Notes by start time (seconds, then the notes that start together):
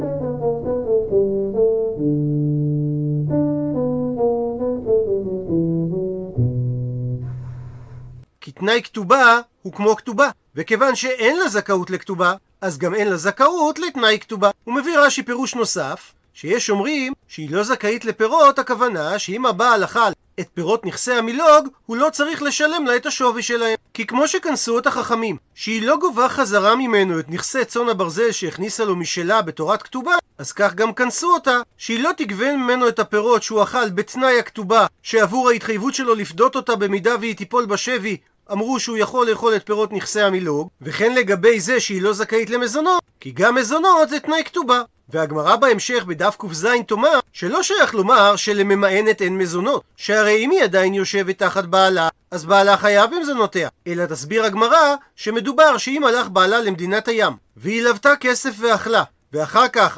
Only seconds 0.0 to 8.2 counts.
0.00 C#4
0.20 B3
0.40 A#3
0.64 B3
0.85 A3
1.10 G3
1.53 A3
1.96 D3
3.30 D4
3.73 B3
4.16 A#3
4.58 B3
4.86 A3
5.06 G3
5.24 F#3
5.48 E3
5.90 F#3
6.36 B2